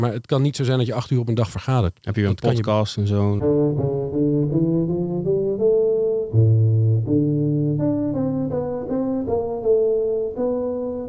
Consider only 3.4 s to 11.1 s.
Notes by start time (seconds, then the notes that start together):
3.40 D3
3.77 C#3
4.12 D3
4.51 E3
4.88 F3
5.24 G3
5.58 A3
6.31 A2
7.06 D3
7.79 D4
8.13 C4
8.50 B3
8.88 C4
9.27 A#3
9.62 A3
10.36 B3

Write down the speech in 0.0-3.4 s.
Maar het kan niet zo zijn dat je acht uur op een dag vergadert. Heb je weer een Dat kan je- podcast en zo?